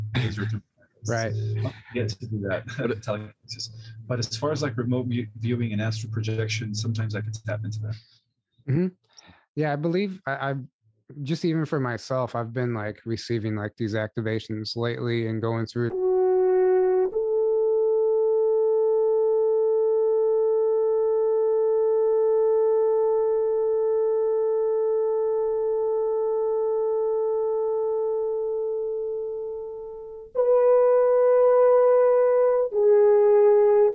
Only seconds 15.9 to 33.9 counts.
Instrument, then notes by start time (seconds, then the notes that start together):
horn
15.90 F#4
17.12 A4
30.34 B4
32.71 G#4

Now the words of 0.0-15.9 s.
laser through. Right. Get to do that. telekinesis. But as far as like remote viewing and astral projection, sometimes I can tap into that. Mm-hmm. Yeah, I believe I, I've just even for myself, I've been like receiving like these activations lately and going through